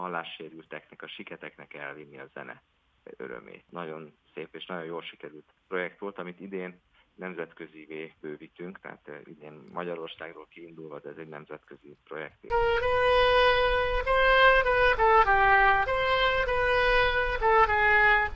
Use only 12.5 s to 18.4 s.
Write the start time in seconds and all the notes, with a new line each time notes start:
12.50 A#4
12.81 B4
14.05 C5
14.64 B4
14.97 A4
15.25 G4
15.86 C5
16.46 B4
17.41 A4
17.67 G#4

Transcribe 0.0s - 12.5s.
hallássérülteknek, a siketeknek elvinni a zene örömét. Nagyon szép és nagyon jól sikerült projekt volt, amit idén nemzetközivé bővítünk, tehát eh, idén Magyarországról kiindulva, ez egy nemzetközi projekté